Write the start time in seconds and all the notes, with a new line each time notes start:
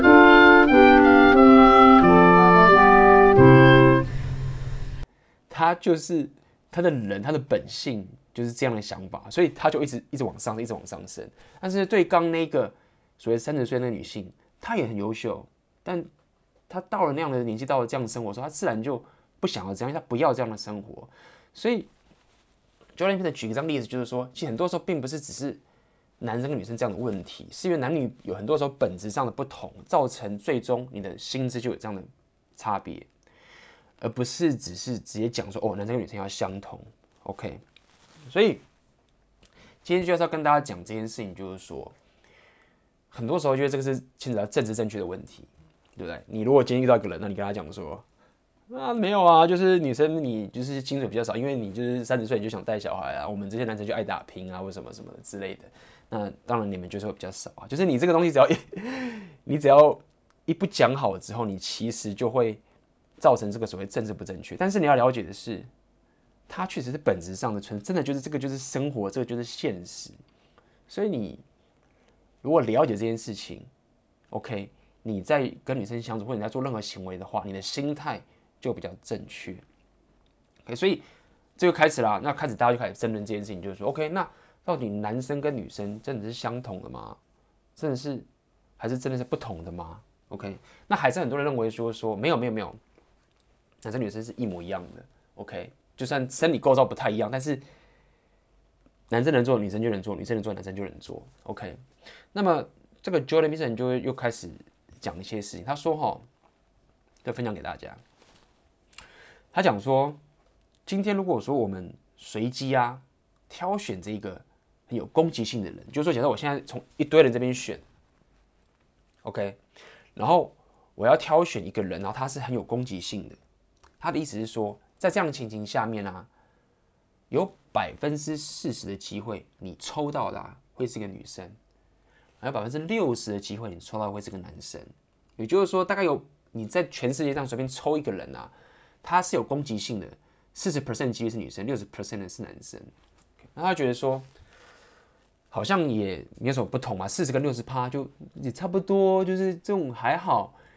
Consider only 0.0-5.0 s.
0.00 D4 F4 A4 F5
0.66 B3 D4 G4 G5
1.03 F5
1.32 C4 E5
2.01 F3 A4 D5
2.34 B3
2.52 A3
2.67 G3 B3 G4
3.35 C3 E4 C5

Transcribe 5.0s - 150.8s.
他就是他的人，他的本性。就是这样的想法，所以他就一直一直往上，一直往上升。但是对刚那个所谓三十岁那个女性，她也很优秀，但她到了那样的年纪，到了这样的生活的时候，她自然就不想要这样，她不要这样的生活。所以，Jordan 举一张例子，就是说，其实很多时候并不是只是 男生跟女生这样的问题，是因为男女有很多时候本质上的不同，造成最终你的薪资就有这样的差别，而不是只是直接讲说哦，男生跟女生要相同。OK。所以今天就是要跟大家讲这件事情，就是说，很多时候觉得这个是牵扯到政治正确的问题，对不对？你如果今天遇到一个人，那你跟他讲说，啊没有啊，就是女生你就是薪水比较少，因为你就是三十岁你就想带小孩啊，我们这些男生就爱打拼啊，或什么什么之类的。那当然你们就是会比较少啊，就是你这个东西只要一你只要一不讲好之后，你其实就会造成这个所谓政治不正确。但是你要了解的是。它确实是本质上的存，真的就是这个就是生活，这个就是现实。所以你如果了解这件事情，OK，你在跟女生相处或者你在做任何行为的话，你的心态就比较正确。OK，所以 这就开始了。那开始大家就开始争论这件事情，就是说，OK，那 到底男生跟女生真的是相同的吗？真的是 还是真的是不同的吗？OK，那还是很多人认为说说没有没有没有，男生女生是一模一样的。OK。就算生理构造不太一样，但是男生能做，女生就能做；女生能做，男生就能做。OK，那么 这个 Jordan Peterson 就会又开始 讲一些事情。他说：“哈，就分享给大家。他讲说，今天如果说我们随机啊挑选这个很有攻击性的人，就是说，假设我现在从一堆人这边选，OK，然后我要挑选一个人，然后他是很有攻击性的。他的意思是说。”在这样的情形下面啊，有百分之四十的机会你抽到的会是个女生，还有百分之六十的机会你抽到会是个男生。也就是说，大概有你在全世界上随便抽一个人啊，他是有攻击性的，四十 percent 机会是女生，六十 percent 的是男生。那他觉得说，好像也没有什么不同嘛，四十跟六十趴就也差不多，就是这种还好。